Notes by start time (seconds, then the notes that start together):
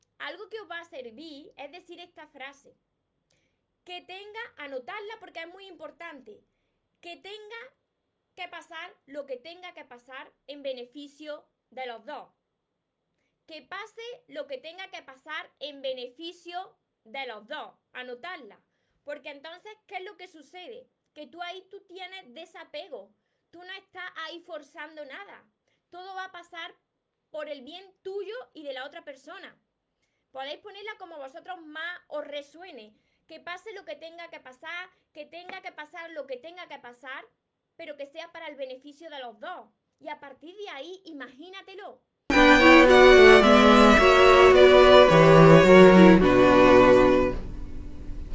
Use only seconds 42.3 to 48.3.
42.30 B3 D4 B4 G5
42.59 E4 C#5
42.85 F#4 D5 F#5
43.16 A3
43.41 G#3 B3 E5
43.97 A#3 F#4 C#5
44.51 B3 B4 D5
45.09 E3 G4 C#5
45.63 F#3 F#4 A#4
45.96 E4
46.19 B2 D4 F#4 B4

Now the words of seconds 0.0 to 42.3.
algo que os va a servir es decir esta frase. Que tenga, anotarla porque es muy importante. Que tenga que pasar lo que tenga que pasar en beneficio de los dos. Que pase lo que tenga que pasar en beneficio de los dos. Anotarla. Porque entonces, ¿qué es lo que sucede? Que tú ahí tú tienes desapego. Tú no estás ahí forzando nada todo va a pasar por el bien tuyo y de la otra persona. Podéis ponerla como vosotros más os resuene. Que pase lo que tenga que pasar, que tenga que pasar lo que tenga que pasar, pero que sea para el beneficio de los dos. Y a partir de ahí, imagínatelo.